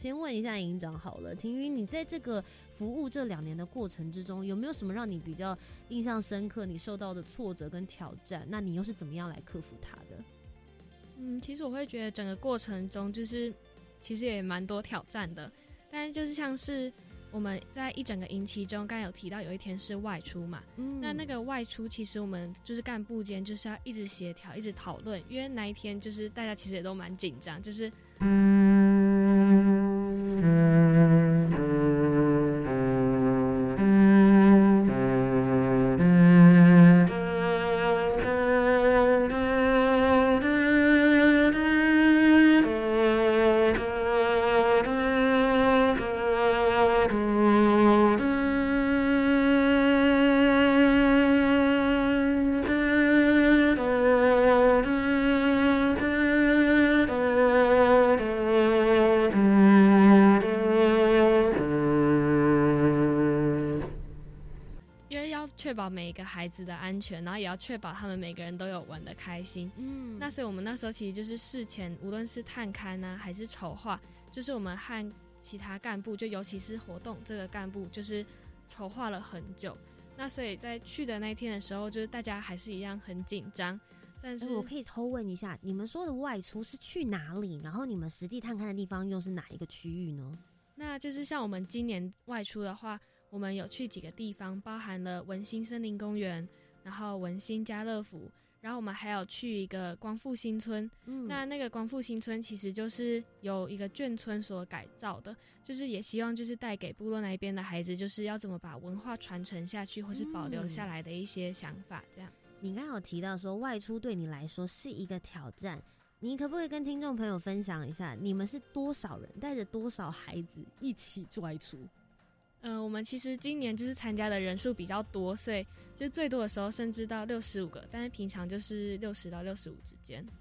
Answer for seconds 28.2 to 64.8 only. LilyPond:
\new Staff \with { instrumentName = "cello" } { \time 4/4 \tempo 4 = 54 g2 e4 d4 | c4 g4 c4 f4 | ais4 b4 c'4 d'4 | dis'4 a4 ais4 c'4 |
ais4 gis4 cis'2~ | cis'2 d'4 b4 | cis'4 d'4 b4 a4 | g4 a4 d2 | }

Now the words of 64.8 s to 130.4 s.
因为要确保每一个孩子的安全，然后也要确保他们每个人都有玩的开心。嗯，那所以我们那时候其实就是事前无论是探勘呢，还是筹划，就是我们和其他干部就尤其是活动这个干部，就是筹划了很久。那所以在去的那天的时候，就是大家还是一样很紧张。但是我可以偷问一下，你们说的外出是去哪里？然后你们实际探看的地方又是哪一个区域呢？那就是像我们今年外出的话，我们有去几个地方，包含了文心森林公园，然后文心家乐福。然后我们还有去一个光复新村，嗯那那个光复新村其实就是由一个眷村所改造的，就是也希望就是带给部落那边的孩子，就是要怎么把文化传承下去，或是保留下来的一些想法。这样，你刚好提到说外出对你来说是一个挑战，你可不可以跟听众朋友分享一下，你们是多少人带着多少孩子一起外出？嗯，我们其实今年就是参加的人数比较多，所以就最多的时候甚至到六十五个，但是平常就是六十到六十五之间。